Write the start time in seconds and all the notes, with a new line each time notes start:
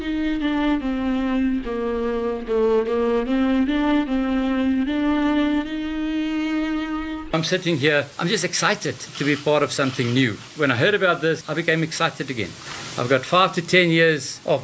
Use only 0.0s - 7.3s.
0.00 D#4
0.40 D4
0.80 C4
1.65 A#3
2.47 A3
2.86 A#3
3.26 C4
3.67 D4
4.07 C4
4.86 D4
5.65 D#4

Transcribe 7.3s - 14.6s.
I'm sitting here. I'm just excited to be part of something new. When I heard about this, I became excited again. I've got five to ten years of